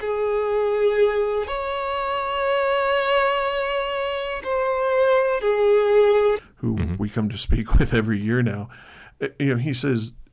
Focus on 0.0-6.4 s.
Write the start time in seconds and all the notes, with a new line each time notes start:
0.00 G#4
1.47 C#5
4.43 C5
5.41 G#4